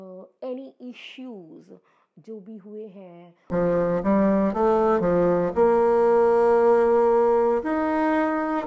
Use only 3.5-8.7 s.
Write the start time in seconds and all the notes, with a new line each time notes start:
3.50 F3
4.03 G3
4.53 A3
5.00 F3
5.55 A#3
7.63 D#4